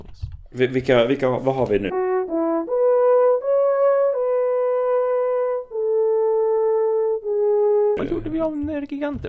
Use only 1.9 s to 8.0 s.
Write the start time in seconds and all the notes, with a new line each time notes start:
1.90 F#4
2.28 E4
2.67 B4
3.41 C#5
4.13 B4
5.70 A4
7.22 G#4